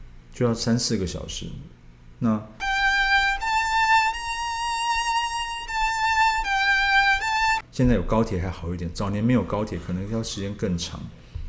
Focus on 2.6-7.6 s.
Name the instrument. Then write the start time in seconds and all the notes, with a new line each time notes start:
violin
2.60 G5
3.41 A5
4.13 A#5
5.67 A5
6.44 G5
7.20 A5